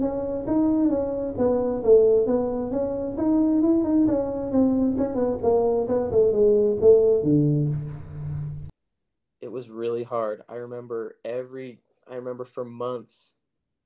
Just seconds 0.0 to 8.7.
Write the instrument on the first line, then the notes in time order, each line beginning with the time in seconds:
tuba
0.00 C#4
0.46 D#4
0.89 C#4
1.37 B3
1.83 A3
2.26 B3
2.71 C#4
3.17 D#4
3.62 E4
3.84 D#4
4.07 C#4
4.51 C4
4.97 C#4
5.15 B3
5.42 A#3
5.88 B3
6.11 A3
6.32 G#3
6.81 A3
7.23 D3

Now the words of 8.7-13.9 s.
It was really hard. I remember every, I remember for months,